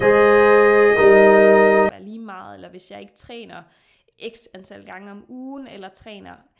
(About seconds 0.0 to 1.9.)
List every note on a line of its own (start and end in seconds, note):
0.00 0.94 G#3
0.00 0.97 G#4
0.00 0.93 C5
0.00 1.89 D#5
0.94 1.89 G3
0.94 1.89 D#4
0.94 1.89 A#4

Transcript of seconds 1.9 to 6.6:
være lige meget. Eller hvis jeg ikke træner x antal gange om ugen, eller træner